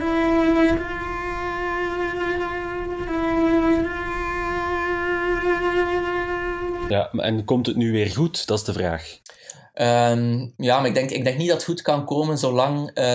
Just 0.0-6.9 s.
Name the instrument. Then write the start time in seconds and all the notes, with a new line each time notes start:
cello
0.00 E4
0.77 F4
3.07 E4
3.84 F4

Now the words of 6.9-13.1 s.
Ja, en komt het nu weer goed? Dat is de vraag. Um, ja, maar ik denk, ik denk niet dat het goed kan komen zolang uh,